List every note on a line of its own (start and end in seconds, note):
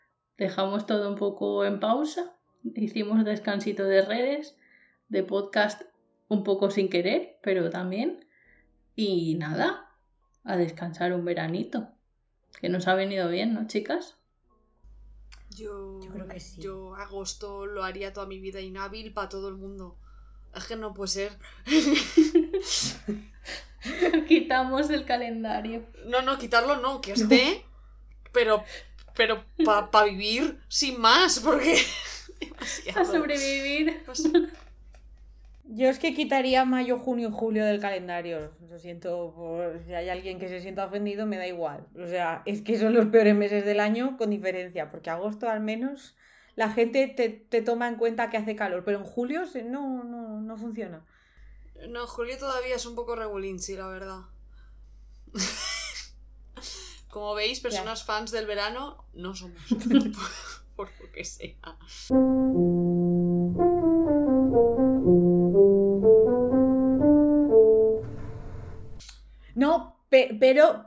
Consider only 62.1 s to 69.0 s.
62.10 62.53 C4
62.53 63.52 F3
63.58 63.81 F4
63.81 64.05 E4
64.06 64.25 D4
64.25 64.50 C4
64.53 64.76 A#3
64.76 65.01 C4
65.04 65.52 F3
65.52 66.01 G3
66.02 66.25 A3
66.25 66.50 B3
66.50 66.99 C4
67.00 67.49 D4
67.49 67.98 A3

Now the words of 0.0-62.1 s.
Dejamos todo un poco en pausa. Hicimos descansito de redes, de podcast un poco sin querer, pero también. Y nada, a descansar un veranito. Que nos ha venido bien, ¿no, chicas? Yo, Yo creo que sí. Yo agosto lo haría toda mi vida inhábil para todo el mundo. Es que no puede ser. Quitamos del calendario. No, no, quitarlo no, que esté, pero, pero para vivir sin más, porque... A demasiado. sobrevivir. Yo es que quitaría mayo, junio y julio del calendario. Lo siento por si hay alguien que se sienta ofendido, me da igual. O sea, es que son los peores meses del año con diferencia, porque agosto al menos la gente te, te toma en cuenta que hace calor, pero en julio no, no, no funciona. No, Julio todavía es un poco regulinchi, la verdad. Como veis, personas fans del verano no somos. por, por lo que sea.